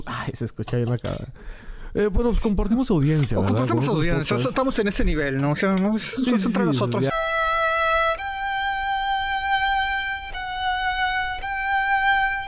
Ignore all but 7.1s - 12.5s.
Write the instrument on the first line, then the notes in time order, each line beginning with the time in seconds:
violin
7.10 E5
8.18 G5
10.33 F#5
11.41 G5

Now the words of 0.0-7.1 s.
Ay, se escucha bien acá. Eh, bueno, pues compartimos audiencia, ¿verdad? compartimos audiencia. podcasts. Estamos en ese nivel, ¿no? O sea, no, es, Sí, es sí, entre sí, nosotros ya.